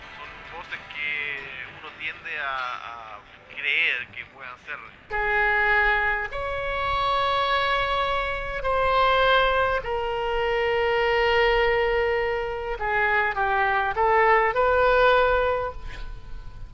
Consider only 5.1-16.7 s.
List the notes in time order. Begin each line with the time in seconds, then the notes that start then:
5.10 G#4
6.31 C#5
8.62 C5
9.83 A#4
12.79 G#4
13.35 G4
13.95 A4
14.54 B4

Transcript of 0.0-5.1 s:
Son voces que uno tiende a, creer que puedan ser